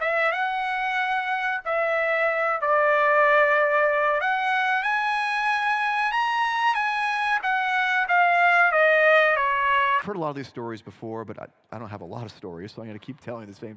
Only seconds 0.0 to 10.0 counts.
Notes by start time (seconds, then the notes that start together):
0.00 E5
0.32 F#5
1.65 E5
2.61 D5
4.20 F#5
4.83 G#5
6.12 A#5
6.74 G#5
7.42 F#5
8.08 F5
8.71 D#5
9.36 C#5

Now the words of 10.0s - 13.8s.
heard a lot of these stories before, but I, I don't have a lot of stories, so I'm going to keep telling the same